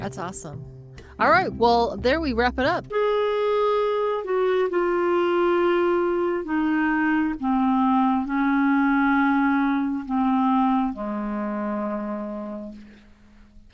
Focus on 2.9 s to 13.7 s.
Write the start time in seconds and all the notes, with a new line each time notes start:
2.90 G#4
4.24 F#4
4.70 F4
6.44 D#4
7.40 C4
8.25 C#4
10.05 C4
10.93 G#3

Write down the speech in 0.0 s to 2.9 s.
That's awesome. All right. Well, there we wrap it up.